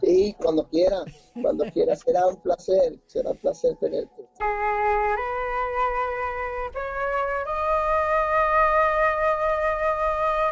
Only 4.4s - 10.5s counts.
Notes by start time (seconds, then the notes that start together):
4.40 G#4
5.16 B4
6.74 C#5
7.45 D#5